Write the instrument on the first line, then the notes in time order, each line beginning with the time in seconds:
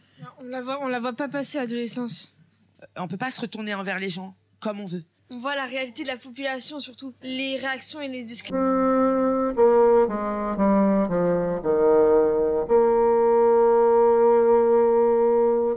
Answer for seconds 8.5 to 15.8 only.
bassoon
8.50 C4
9.55 A#3
10.07 G#3
10.56 G3
11.08 F3
11.62 D#3
12.68 A#3